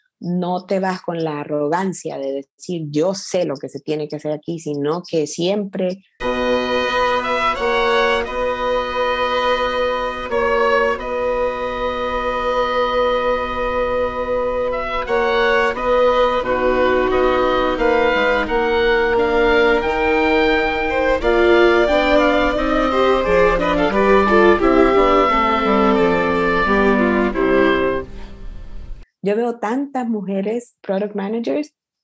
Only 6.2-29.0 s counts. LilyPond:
<<
  \new Staff \with { instrumentName = "oboe" } { \time 4/4 \tempo 4 = 88 dis''4. e''8 fis''4 dis''4~ | dis''2 cis''4 dis''4~ | dis''1~ | dis''8 e''8 fis''4 dis''4 b'4 |
dis''4 f''4 fis''4 f''4 | g''2 f''4 g''8 f''8 | dis''4 d''8 dis''16 f''16 d''4 e''4~ | e''4 d''2 c''4 | }
  \new Staff \with { instrumentName = "violin" } { \time 4/4 b'2 cis''4 b'4~ | b'2 cis''4 b'4~ | b'1~ | b'4 cis''4 b'4 fis'4~ |
fis'4 b'4 ais'2~ | ais'4. c''8 d''2~ | d''8 c''4 b'16 a'16 b'8 a'8 g'4 | a'2 g'8 f'8 e'4 | }
  \new Staff \with { instrumentName = "viola" } { \time 4/4 fis'1~ | fis'1~ | fis'1~ | fis'2. dis'4~ |
dis'2. d'4 | dis'2 f'4 d'4 | dis'8 g'8 gis'8 d'8 g'8 f'8 e'8 d'8 | c'2 b4 g4 | }
  \new Staff \with { instrumentName = "bassoon" } { \time 4/4 b,4 b4 ais4 b4~ | b2 ais4 b4~ | b1~ | b4 ais4 b4 b,4 |
b4 ais8 gis8 ais2 | dis2 ais4 b4 | c'4 f4 g4 c'8 b8 | a8 g8 f4 g4 c4 | }
>>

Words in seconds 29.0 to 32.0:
yo veo tantas mujeres product managers